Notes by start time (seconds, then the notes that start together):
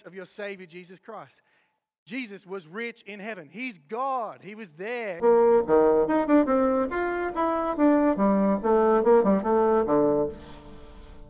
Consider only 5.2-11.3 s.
5.20 A#3
5.66 D#3
6.07 D#4
6.27 D4
6.45 C4
6.90 F4
7.34 E4
7.77 D4
8.16 G3
8.62 A3
9.03 A#3
9.23 G3
9.42 A3
9.86 D3